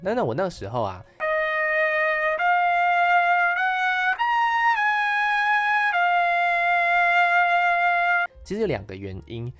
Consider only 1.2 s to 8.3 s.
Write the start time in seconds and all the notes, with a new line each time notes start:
1.20 D#5
2.38 F5
3.56 F#5
4.18 A#5
4.75 G#5
5.92 F5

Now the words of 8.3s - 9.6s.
其实有两个原因。